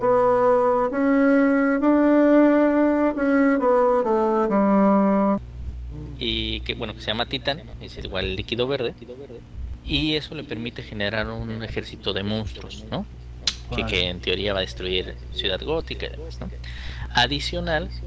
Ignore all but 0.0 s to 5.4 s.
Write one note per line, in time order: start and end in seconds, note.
0.00 0.90 B3
0.90 1.80 C#4
1.80 3.14 D4
3.15 3.59 C#4
3.59 4.03 B3
4.03 4.48 A3
4.49 5.38 G3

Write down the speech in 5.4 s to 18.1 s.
Y que bueno, que se llama Titan, es igual el líquido verde. Y eso le permite generar un ejército de monstruos, ¿no? Que, en teoría va a destruir Ciudad Gótica ¿no? Adicional